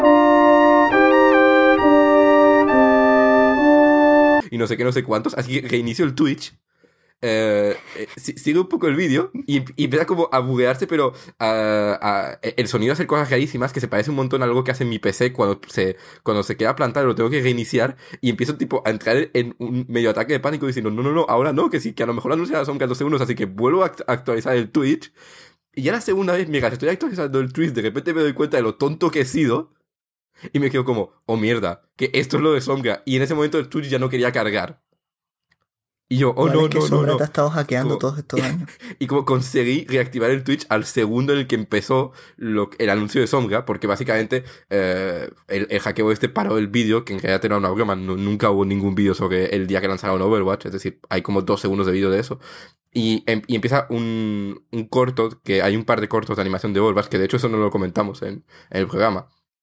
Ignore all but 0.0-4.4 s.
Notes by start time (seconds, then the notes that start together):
0.00 D4 F4 D5 A#5
0.89 D#4 G4 C5 G5
1.11 A#5
1.32 G5
1.77 D4 D5 A#5
2.67 C4 D#5 A5
3.55 D4 F#4 D5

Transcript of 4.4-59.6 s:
y no sé qué, no sé cuántos. Así que reinicio el Twitch. Eh, eh, si- sigue un poco el vídeo y, empieza como a buguearse, pero el sonido hace cosas rarísimas que se parece un montón a algo que hace mi PC cuando se, cuando se queda plantado, lo tengo que reiniciar y empiezo tipo a entrar en un medio ataque de pánico diciendo, no, no, no, ahora no, que sí, que a lo mejor anunciadas son 14 segundos, así que vuelvo a act- actualizar el Twitch. Y ya la segunda vez, mientras estoy actualizando el Twitch, de repente me doy cuenta de lo tonto que he sido. Y me quedo como, oh mierda, que esto es lo de Sombra. Y en ese momento el Twitch ya no quería cargar. Y yo, oh no, es que no, no, Sombra no. te ha estado hackeando Como- todos estos años. Y como conseguí reactivar el Twitch al segundo en el que empezó lo- el anuncio de Sombra, porque básicamente eh, el, el hackeo este paró el vídeo, que en realidad era una broma, no- nunca hubo ningún vídeo sobre el día que lanzaron Overwatch, es decir, hay como dos segundos de vídeo de eso. Y, em- y empieza un, un corto, que hay un par de cortos de animación de Overwatch, que de hecho eso no lo comentamos en, en el programa,